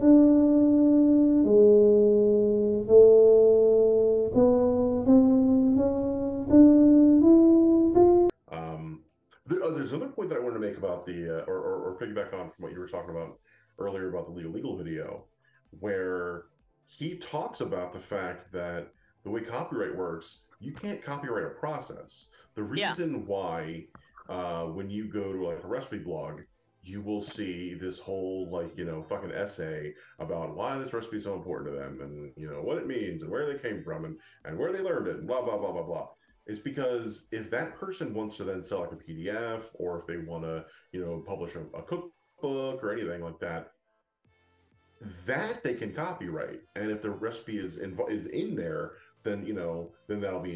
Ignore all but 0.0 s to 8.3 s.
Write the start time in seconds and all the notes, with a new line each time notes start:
0.00 D4
1.44 G#3
2.87 A3
4.34 B3
5.05 C4
5.76 C#4
6.49 D4
7.21 E4
7.94 F4